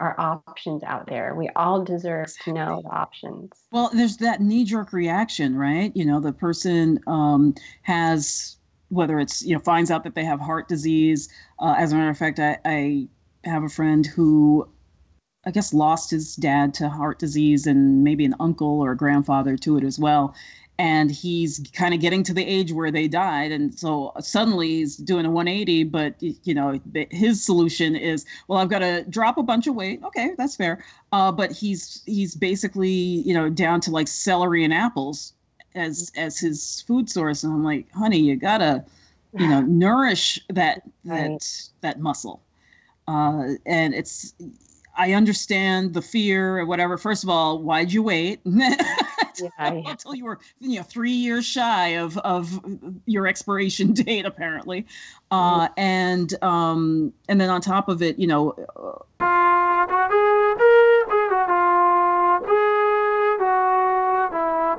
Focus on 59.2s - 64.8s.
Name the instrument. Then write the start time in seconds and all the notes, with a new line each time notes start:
trombone
59.20 F4
59.89 F#4
60.10 G#4
60.58 A#4
61.10 G#4
61.30 F#4
61.48 F4
62.47 G#4
63.39 F#4
64.31 E4